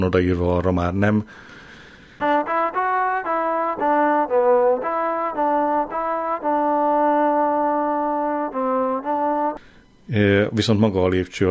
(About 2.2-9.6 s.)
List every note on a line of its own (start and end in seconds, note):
2.20 2.45 D4
2.46 2.73 E4
2.74 3.25 F#4
3.25 3.77 E4
3.79 4.28 D4
4.28 4.81 B3
4.82 5.34 E4
5.34 5.87 D4
5.90 6.41 E4
6.41 8.52 D4
8.52 9.02 C4
9.02 9.55 D4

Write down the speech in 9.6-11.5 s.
Viszont maga a lépcső